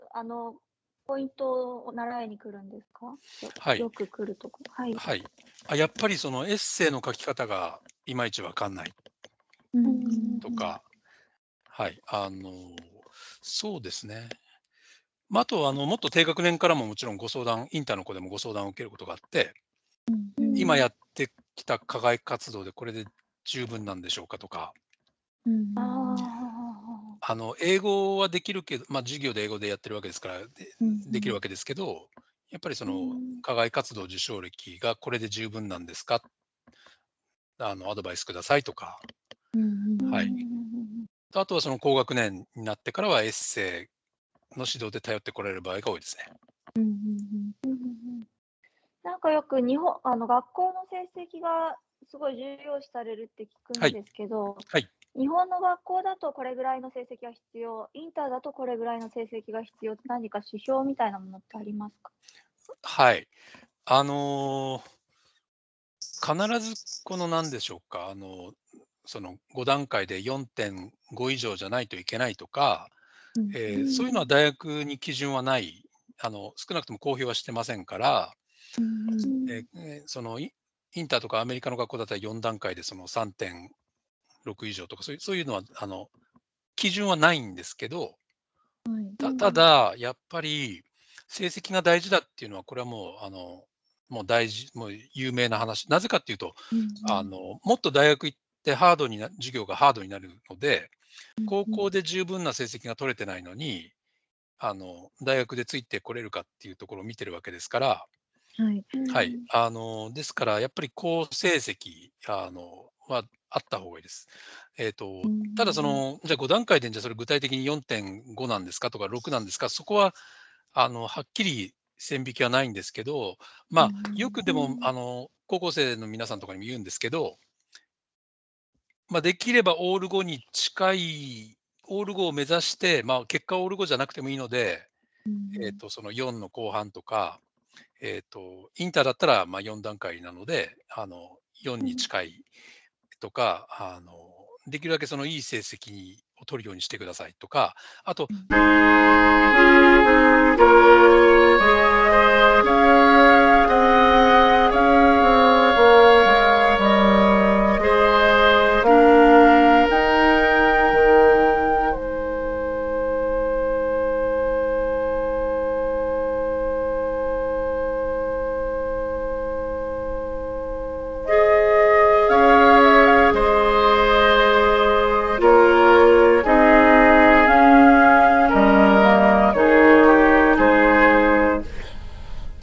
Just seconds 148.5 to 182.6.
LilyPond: <<
  \new Staff \with { instrumentName = "flute" } { \time 4/4 \tempo 4 = 58 c''4 gis'4 cis''4 dis''4 | f''4 fis''4 f''2 | dis''2 f''4 g''4~ | g''4 gis''2.~ |
gis''1~ | gis''2 dis''4 f''8 e''16 f''16 | dis''2 cis''4 dis''4 | f''4 dis''4 cis''4 c''4 | }
  \new Staff \with { instrumentName = "oboe" } { \time 4/4 gis'2 ais'8 cis''4 c''8 | cis''4 dis''4 cis''2~ | cis''4 c''4 ais'2~ | ais'4 c''2.~ |
c''1~ | c''2. cis''4 | c''2 ais'4 gis'4~ | gis'4 ais'4 gis'8 g'8 gis'4 | }
  \new Staff \with { instrumentName = "clarinet" } { \time 4/4 dis'4 f'8 dis'8 f'4 gis'4~ | gis'2. ais'4~ | ais'4 gis'4 d'4 dis'4~ | dis'1~ |
dis'1~ | dis'2 gis'2~ | gis'2 f'4 dis'4 | cis'4. ais8 dis'2 | }
  \new Staff \with { instrumentName = "bassoon" } { \time 4/4 gis4 cis'8 c'8 ais4 gis4 | cis'4 c'4 cis'8 c'8 ais8 gis8 | g4 gis4 ais4 dis'4 | dis4 gis2.~ |
gis1~ | gis2. cis'4 | gis2 ais4 c'4 | cis'4 g4 dis4 gis4 | }
>>